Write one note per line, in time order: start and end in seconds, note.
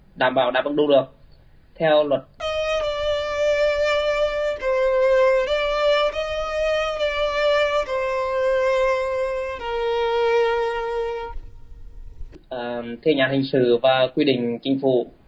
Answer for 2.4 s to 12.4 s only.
2.40 2.82 D#5
2.82 4.56 D5
4.61 5.46 C5
5.46 6.12 D5
6.12 6.98 D#5
6.98 7.85 D5
7.86 9.59 C5
9.59 11.33 A#4